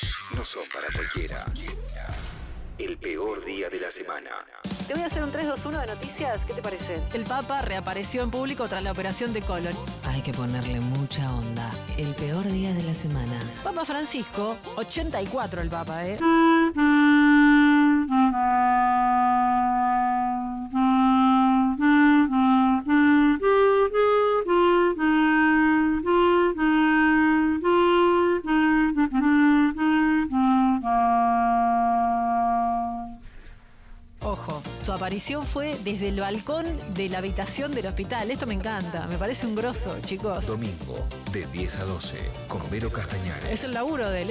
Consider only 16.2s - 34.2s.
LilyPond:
\new Staff \with { instrumentName = "clarinet" } { \time 4/4 \tempo 4 = 113 e'4 d'2~ d'8 c'8 | b1~ | b8 c'2 d'4 c'8~ | c'8 d'4 g'4 gis'4 f'8~ |
f'8 dis'2 f'4 dis'8~ | dis'4. f'4. dis'4 | d'16 c'16 d'4 dis'4 c'4 ais8~ | ais1 | }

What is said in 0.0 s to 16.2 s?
no son para cualquiera. El peor día de la semana. Te voy a hacer un 3-2-1 de noticias, ¿qué te parece? El Papa reapareció en público tras la operación de colon. Que ponerle mucha onda. El peor día de la semana. Papa Francisco, 84 el Papa, ¿eh?